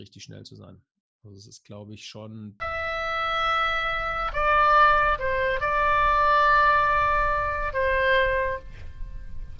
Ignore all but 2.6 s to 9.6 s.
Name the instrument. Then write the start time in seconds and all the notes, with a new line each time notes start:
oboe
2.60 E5
4.32 D5
5.19 C5
5.60 D5
7.73 C5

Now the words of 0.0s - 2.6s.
richtig schnell zu sein. Also es ist, glaube ich, schon